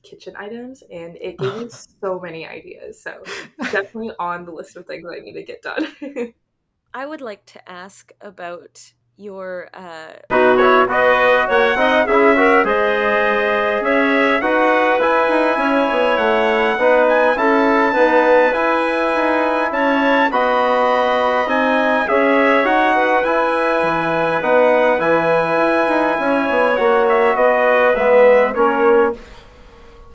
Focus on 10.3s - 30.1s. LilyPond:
<<
  \new Staff \with { instrumentName = "trumpet" } { \time 4/4 \tempo 4 = 102 b'8 cis''8 dis''4 fis''4 e''4 | dis''2 e''4 fis''4 | gis''2 fis''4. gis''8 | a''2 gis''2 |
a''4 b''2 gis''4 | e''4 fis''4 gis''2 | fis''4 gis''2. | fis''8 e''8 dis''4 e''4 cis''4 | }
  \new Staff \with { instrumentName = "clarinet" } { \time 4/4 fis'4 b'4 cis''8 dis''8 gis'8 ais'8 | c''2 cis''4 b'4~ | b'4 cis''2 b'4 | a'4 b'2. |
cis''4 dis''2. | cis''4. b'2~ b'8~ | b'2. cis''4~ | cis''4 b'2 ais'4 | }
  \new Staff \with { instrumentName = "trombone" } { \time 4/4 dis'8 e'8 fis'4. dis'8 e'8 fis'8 | gis'2. fis'4 | e'2. dis'4 | e'4 b4 e'2~ |
e'4 fis'2 dis'4 | gis'4 fis'4 e'2 | dis'4 e'2. | fis'2 b4 cis'4 | }
  \new Staff \with { instrumentName = "bassoon" } { \time 4/4 b,4 b4 ais8 c'8 cis'4 | gis2 cis'4 dis'4 | e'8 dis'8 cis'8 b8 a4 b4 | cis'4 dis'4 e'4 dis'4 |
cis'4 b2 c'4 | cis'4 dis'4 e'4 e4 | b4 e4 e'8 dis'8 cis'8 b8 | ais4 b4 gis4 ais4 | }
>>